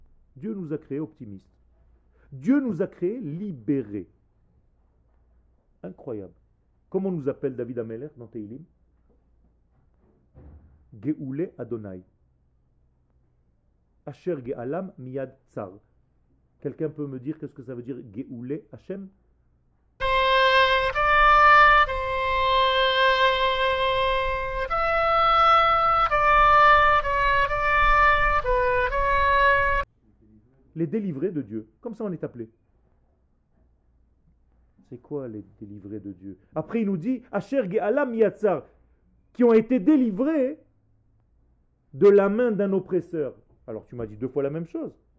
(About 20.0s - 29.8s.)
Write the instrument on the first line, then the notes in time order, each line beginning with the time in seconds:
oboe
20.00 C5
20.94 D5
21.87 C5
24.69 E5
26.10 D5
27.03 C#5
27.48 D5
28.44 B4
28.90 C#5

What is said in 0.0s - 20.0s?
Dieu nous a créés optimistes. Dieu nous a créés libérés. Incroyable. Comment nous appelle David Ameler dans Teilim? Geoule Adonai. Asher Gealam Miyad Tsar. Quelqu'un peut me dire qu'est-ce que ça veut dire Geoulé Hachem